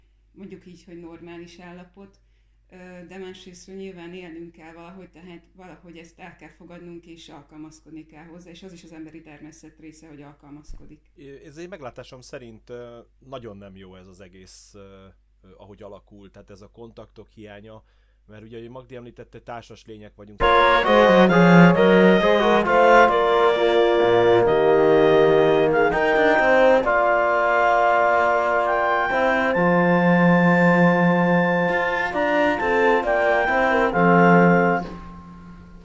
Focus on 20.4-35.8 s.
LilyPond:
<<
  \new Staff \with { instrumentName = "clarinet" } { \time 4/4 \tempo 4 = 133 cis''4 dis''4 f''4 dis''4~ | dis''4 f''4 d''2~ | d''4 dis''2~ dis''8. f''16~ | f''16 g''2 f''4.~ f''16~ |
f''2~ f''16 g''4.~ g''16~ | g''16 a''2.~ a''8.~ | a''2 ais''4 a''4 | g''2 f''2 | }
  \new Staff \with { instrumentName = "horn" } { \time 4/4 ais'4 c''4 cis''2 | c''8 ais'8 c''4 ais'4 f'4~ | f'4 g'2~ g'8. gis'16~ | gis'16 ais'4 c''4 d''4.~ d''16~ |
d''2.~ d''16 c''8.~ | c''1~ | c''2 d''4 a'4 | d''4 c''8 ais'8 a'2 | }
  \new Staff \with { instrumentName = "trombone" } { \time 4/4 f'4 fis'4 gis'4 ais'4 | gis'8 fis'8 f'2 ais4~ | ais1~ | ais16 dis'2 f'4.~ f'16~ |
f'2.~ f'16 e'8.~ | e'16 f'2.~ f'8.~ | f'1~ | f'4 e'4 c'2 | }
  \new Staff \with { instrumentName = "cello" } { \time 4/4 ais4 gis8 fis8 f4 fis4 | gis4 a4 ais2 | ais,4 dis2.~ | dis16 dis'8 d'8 c'4 ais4.~ ais16~ |
ais2.~ ais16 c'8.~ | c'16 f2.~ f8.~ | f4 f'4 d'4 c'4 | ais4 c'4 f2 | }
>>